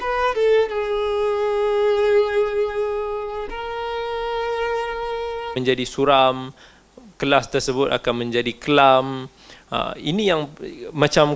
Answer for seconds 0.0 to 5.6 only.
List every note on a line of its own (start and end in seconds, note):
0.00 0.34 B4
0.34 0.68 A4
0.68 3.48 G#4
3.49 5.56 A#4